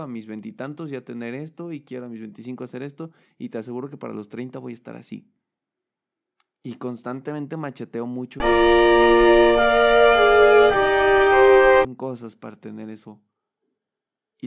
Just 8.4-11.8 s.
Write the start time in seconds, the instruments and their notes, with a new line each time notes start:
8.40 double bass A#3, viola F4, violin D5, clarinet A#5
9.56 viola A#4, clarinet F5
10.14 viola G#4
10.69 double bass D#4, viola G4, clarinet G5
11.31 violin C5